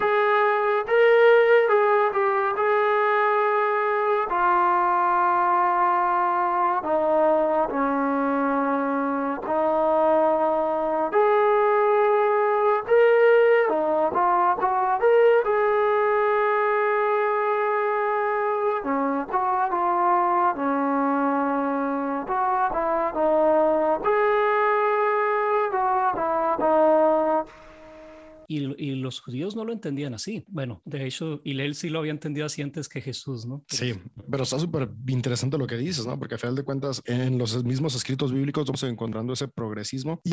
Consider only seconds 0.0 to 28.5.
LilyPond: \new Staff \with { instrumentName = "trombone" } { \time 4/4 \tempo 4 = 70 gis'4 ais'4 gis'8 g'8 gis'4~ | gis'4 f'2. | dis'4 cis'2 dis'4~ | dis'4 gis'2 ais'4 |
dis'8 f'8 fis'8 ais'8 gis'2~ | gis'2 cis'8 fis'8 f'4 | cis'2 fis'8 e'8 dis'4 | gis'2 fis'8 e'8 dis'4 | }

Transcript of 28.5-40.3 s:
Y, los judíos no lo entendían así. Bueno, de hecho, él sí lo había entendido así antes que Jesús, ¿no? Sí, pero está súper interesante lo que dices, ¿no? Porque a final de cuentas, en los mismos escritos bíblicos vamos encontrando ese progresismo y